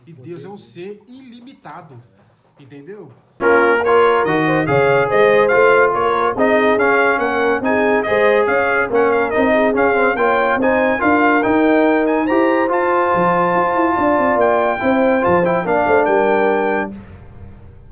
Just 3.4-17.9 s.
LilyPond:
<<
  \new Staff \with { instrumentName = "trumpet" } { \time 4/4 \tempo 4 = 142 ais'4 cis''4 dis''4 f''4 | dis''4 f''4 cis''4 dis''4 | f''4 fis''4 gis''4 dis''4 | f''4 fis''8 f''8 dis''4 f''4 |
g''4 gis''4 f''4 g''4~ | g''8 gis''8 ais''4 a''2~ | a''2 g''2 | a''8 g''8 f''4 g''2 | }
  \new Staff \with { instrumentName = "horn" } { \time 4/4 f'4 ais'4. c''8 cis''4 | c''2 ais'4 gis'4~ | gis'4 ais'4 gis'4 c''4 | cis''4 ais'4. gis'4. |
cis''4 c''4 ais'2~ | ais'4 c''2.~ | c''4 d''2 c''4~ | c''4 d''8 c''8 ais'2 | }
  \new Staff \with { instrumentName = "trombone" } { \time 4/4 cis'4 f'4 fis'4 gis'4~ | gis'4 f'2 dis'4 | cis'2 dis'4 gis'4~ | gis'4 cis'4 dis'4 cis'8 c'8 |
f'4 dis'4 f'4 dis'4~ | dis'4 g'4 f'2~ | f'2. e'4 | f'8 e'8 d'2. | }
  \new Staff \with { instrumentName = "tuba" } { \time 4/4 ais2 dis4 cis4 | gis4 a4 ais4 c'4 | cis'4 ais4 c'4 gis4 | cis'4 ais4 c'4 cis'4 |
ais4 c'4 d'4 dis'4~ | dis'4 e'4 f'4 f4 | f'8 e'8 d'8 c'8 ais4 c'4 | f4 ais8 a8 g2 | }
>>